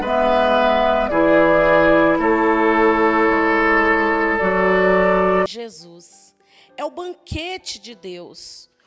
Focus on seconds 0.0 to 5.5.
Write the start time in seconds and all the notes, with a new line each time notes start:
0.00 G#3 B3 B4 E5
1.07 E3 E4 G#4 D5
2.18 A3 A4 C#5
3.29 G#3
4.38 F#3 F#4 D5